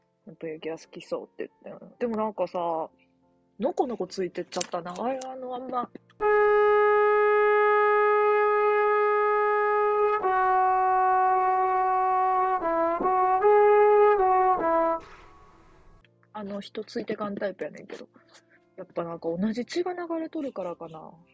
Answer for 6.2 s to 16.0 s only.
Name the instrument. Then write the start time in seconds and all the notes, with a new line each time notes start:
trombone
6.20 G#4
10.22 F#4
12.61 E4
13.02 F#4
13.41 G#4
14.18 F#4
14.59 E4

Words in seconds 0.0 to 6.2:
プリキュア好きそうって言って。でもなんかさ、のこのこついてっちゃったな。あれ、あの、あんま、